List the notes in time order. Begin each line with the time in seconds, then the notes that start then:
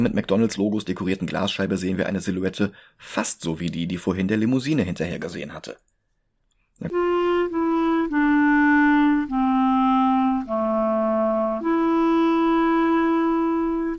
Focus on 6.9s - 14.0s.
6.90 F4
7.49 E4
8.09 D4
9.27 C4
10.46 A3
11.61 E4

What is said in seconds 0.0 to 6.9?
mit McDonalds Logos dekorierten Glasscheibe sehen wir eine Silhouette fast so wie die, die vorhin der Limousine hinterher gesehen hatte. Dann